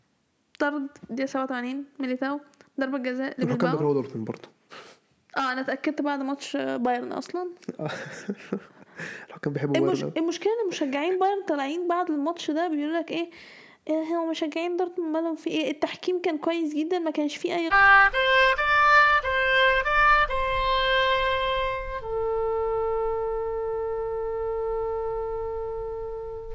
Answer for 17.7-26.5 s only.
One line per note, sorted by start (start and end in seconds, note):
17.70 18.09 G4
18.13 18.56 C5
18.57 19.22 D5
19.23 19.84 C5
19.84 20.27 D5
20.29 22.01 C5
22.01 26.54 A4